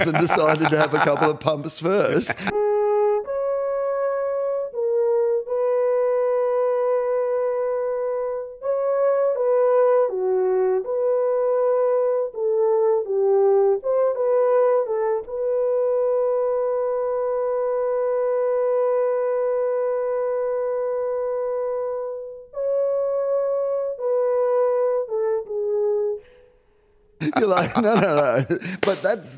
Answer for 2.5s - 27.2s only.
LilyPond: \new Staff \with { instrumentName = "horn" } { \time 4/4 \tempo 4 = 81 gis'4 cis''2 ais'4 | b'1~ | b'16 cis''4 b'4 fis'4 b'8.~ | b'4~ b'16 a'4 g'4 c''8 b'16~ |
b'8. a'8 b'2~ b'8.~ | b'1~ | b'2. cis''4~ | cis''4 b'4. a'8 gis'4 | }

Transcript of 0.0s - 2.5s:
and decided to have a couple of pumps first.